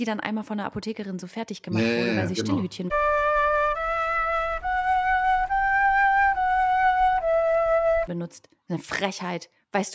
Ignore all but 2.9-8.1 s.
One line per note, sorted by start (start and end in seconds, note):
2.90 3.75 D5
3.75 4.60 E5
4.61 5.47 F#5
5.48 6.34 G5
6.34 7.20 F#5
7.20 8.05 E5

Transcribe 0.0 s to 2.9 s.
dann einmal von der Apothekerin so fertig gemacht Ja, wurde, weil sie genau. Stillhütchen